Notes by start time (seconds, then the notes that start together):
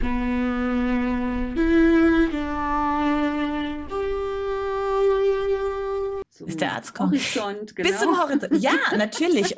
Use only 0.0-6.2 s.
0.01 B3
1.56 E4
2.31 D4
3.89 G4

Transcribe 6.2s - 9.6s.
Zum Bis der Arzt kommt. Horizont, genau. Bis zum Horizont. Ja, natürlich.